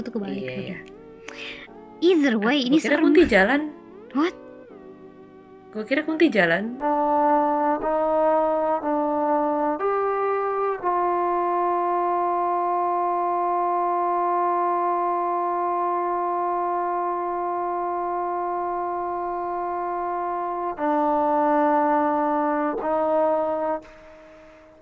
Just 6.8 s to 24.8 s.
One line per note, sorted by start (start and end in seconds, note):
6.80 7.80 D4
7.82 8.81 D#4
8.81 9.79 D4
9.79 10.79 G4
10.81 20.77 F4
20.77 22.77 D4
22.81 23.81 D#4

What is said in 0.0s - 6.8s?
tuh kebalik iya, iya. either way ini Gue kira serem kunti jalan. What? Gue kira kunti jalan.